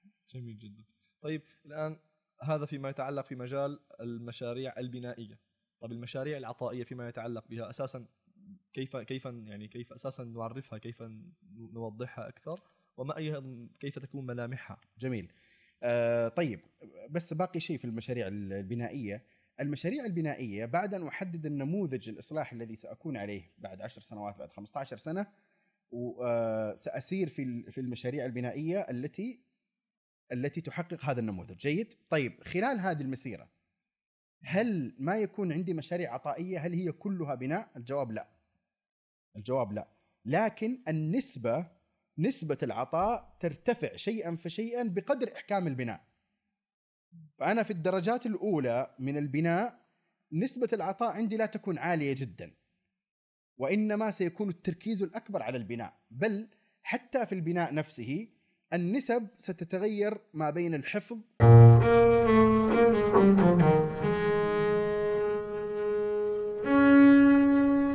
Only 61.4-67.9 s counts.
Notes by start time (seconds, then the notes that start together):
61.40 A#2
61.82 A#3
62.25 A3
62.73 A#3
62.92 G#3
63.17 G3
63.40 F3
63.60 D#3
64.02 G#3
66.64 C#4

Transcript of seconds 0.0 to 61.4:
جميل جدا طيب الآن هذا فيما يتعلق في مجال المشاريع البنائية طيب المشاريع العطائية فيما يتعلق بها أساسا كيف كيف يعني كيف أساسا نعرفها كيف نوضحها أكثر وما أيضا كيف تكون ملامحها. جميل. آه طيب بس باقي شيء في المشاريع البنائية. المشاريع البنائية بعد أن أحدد النموذج الاصلاحي الذي سأكون عليه بعد 10 سنوات بعد 15 سنة وساسير في في المشاريع البنائية التي التي تحقق هذا النموذج. جيد؟ طيب خلال هذه المسيرة هل ما يكون عندي مشاريع عطائية؟ هل هي كلها بناء؟ الجواب لا. الجواب لا. لكن النسبة نسبة العطاء ترتفع شيئا فشيئا بقدر إحكام البناء. فأنا في الدرجات الأولى من البناء نسبة العطاء عندي لا تكون عالية جدا. وإنما سيكون التركيز الأكبر على البناء. بل حتى في البناء نفسه النسب ستتغير ما بين الحفظ